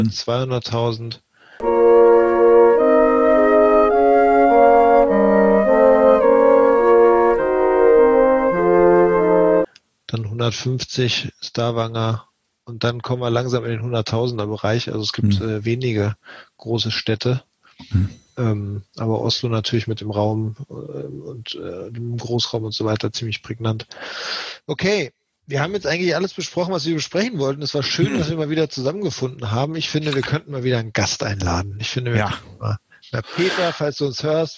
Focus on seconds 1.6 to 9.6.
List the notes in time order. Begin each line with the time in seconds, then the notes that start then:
1.60 A#3 F4 A#4 C#5
2.74 C4 D#4 D#5
3.34 G#4
3.90 C#4 F5
4.48 A#3 C#5
5.05 G3 A#4 D#5
5.63 A3 C4 C5
6.20 A#3 C#4 C#5
6.78 F4 A#4
7.36 D#3 F#4 C5
7.96 C4
8.50 F3 F4 A4
9.11 D#4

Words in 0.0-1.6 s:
mit 200.000,